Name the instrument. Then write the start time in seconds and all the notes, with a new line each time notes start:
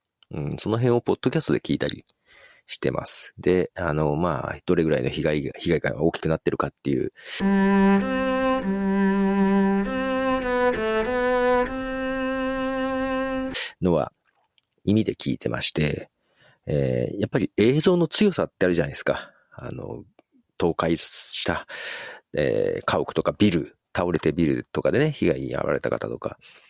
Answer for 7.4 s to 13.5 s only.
cello
7.40 G3
8.00 C4
8.62 G3
9.85 C4
10.42 B3
10.76 A3
11.05 B3
11.66 C4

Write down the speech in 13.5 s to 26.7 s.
のは、意味で聞いてまして、えー、やっぱり映像の強さってあるじゃないですか。あの、倒壊した、えー、家屋とかビル、倒れてビルとかでね、被害に遭われた方とか。